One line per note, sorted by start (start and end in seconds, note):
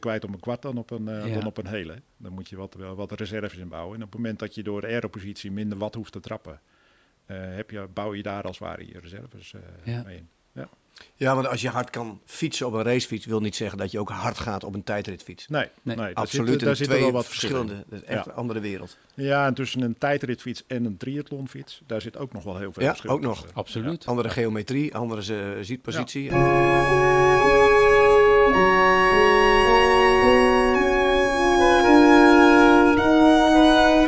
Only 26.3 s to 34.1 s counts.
26.30 27.43 C#3
26.30 26.86 F4
26.30 31.58 C#5
26.30 28.52 G#5
26.88 27.40 F#4
27.40 28.54 C#4
27.40 28.51 G#4
28.52 29.10 F#3
28.52 31.32 F#4
28.52 30.74 A#5
29.11 29.64 G#3
29.64 30.20 A#3
30.21 30.76 B3
30.74 31.85 C#4
30.74 32.96 G#5
31.32 32.96 F4
31.58 31.82 B4
31.82 32.96 D4
31.82 33.49 A#4
32.96 34.07 D#4
32.96 34.07 F#5
33.54 34.07 B4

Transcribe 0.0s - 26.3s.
kwijt op een kwart dan op een, eh, Ja. dan op een hele. Dan moet je wat, wel wat reserves inbouwen. En op het moment dat je door de aeropositie minder wat hoeft te trappen, eh, heb je, bouw je daar als het ware je reserves eh, Ja. mee in. Ja. Ja, want als je hard kan fietsen op een racefiets, wil niet zeggen dat je ook hard gaat op een tijdritfiets. Nee, Nee, Absoluut, daar zitten twee wel wat verschillende. Dat is echt Ja. een andere wereld. Ja, en tussen een tijdritfiets en een triathlonfiets, daar zit ook nog wel heel veel Ja, verschil ook nog. tussen. Absoluut. Andere geometrie, andere uh, zietpositie.